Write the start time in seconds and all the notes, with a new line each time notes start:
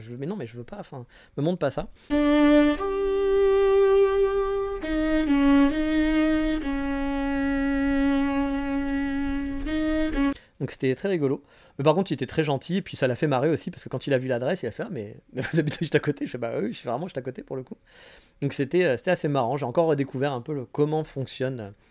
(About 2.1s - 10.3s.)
2.10 D4
2.78 G4
4.83 D#4
5.27 C#4
5.70 D#4
6.62 C#4
9.66 D#4
10.14 C#4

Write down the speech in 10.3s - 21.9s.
Donc c'était très rigolo. Mais par contre, il était très gentil, et puis ça l'a fait marrer aussi parce que quand il a vu l'adresse, il a fait, ah, mais vous habitez côté. Je fais, bah oui, je suis vraiment juste à côté pour le coup. Donc c'était euh, assez marrant. J'ai encore redécouvert un peu le, comment fonctionnent